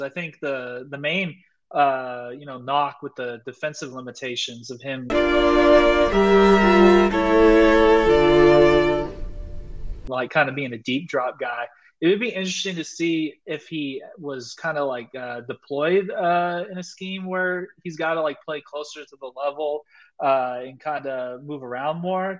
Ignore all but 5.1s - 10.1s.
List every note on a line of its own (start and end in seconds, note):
5.10 6.11 A#3
5.10 6.08 D4
5.10 6.10 F4
5.10 6.11 D5
6.10 7.10 G3
6.10 6.59 G4
6.10 7.10 A#4
6.10 7.10 E5
6.61 7.11 F4
7.10 8.05 A3
7.10 8.06 E4
7.10 9.07 A4
7.10 8.09 C#5
8.05 9.04 D3
8.05 9.04 F4
8.05 9.07 D5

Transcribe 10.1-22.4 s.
like kind of being a deep drop guy. It would be interesting to see if he was kind of like uh, deployed uh, in a scheme where he's got to like play closer to the level uh, and kind of move around more.